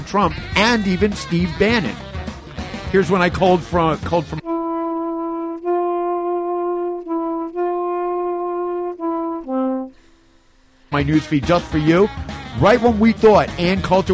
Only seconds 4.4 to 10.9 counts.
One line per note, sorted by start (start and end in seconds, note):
4.40 5.59 E4
5.59 7.03 F4
7.03 7.50 E4
7.50 8.94 F4
8.95 9.43 E4
9.43 9.91 C4